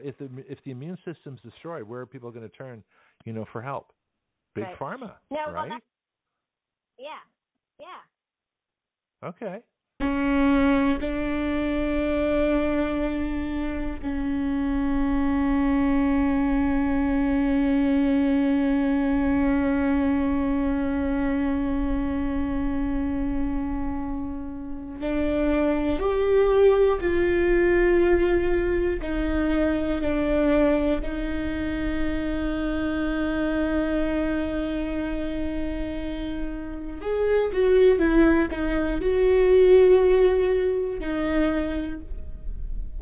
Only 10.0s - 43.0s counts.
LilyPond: \new Staff \with { instrumentName = "viola" } { \time 4/4 \tempo 4 = 60 cis'4 d'2. | cis'1~ | cis'1~ | cis'2. d'4 |
g'4 f'2 dis'4 | d'4 dis'2.~ | dis'2. gis'8 fis'8 | e'8 dis'8 fis'2 dis'4 | }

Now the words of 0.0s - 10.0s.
If the if the immune system's destroyed, where are people going to turn? You know, for help? Big Right. pharma, No, right? that- Yeah. Yeah. Okay,